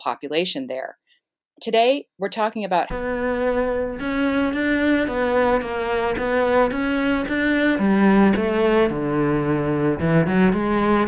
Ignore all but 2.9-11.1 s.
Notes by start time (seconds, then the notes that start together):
2.90 B3
3.99 C#4
4.53 D4
5.07 B3
5.61 A#3
6.18 B3
6.71 C#4
7.28 D4
7.78 G3
8.36 A3
8.90 D3
9.99 E3
10.26 F#3
10.52 G#3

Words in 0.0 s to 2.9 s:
population there? Today, we're talking about